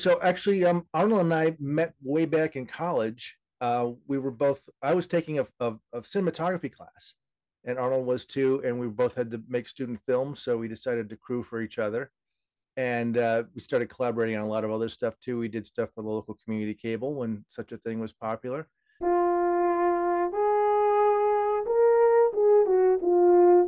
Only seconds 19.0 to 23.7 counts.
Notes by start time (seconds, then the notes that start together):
19.01 F4
20.32 G#4
21.65 A#4
22.33 G#4
22.65 F#4
23.01 F4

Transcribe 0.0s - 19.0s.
So actually, um, Arnold and I met way back in college. Uh, we were both. I was taking a, a, a, cinematography class, and Arnold was too. And we both had to make student films, so we decided to crew for each other. And uh, we started collaborating on a lot of other stuff too. We did stuff for the local community cable when such a thing was popular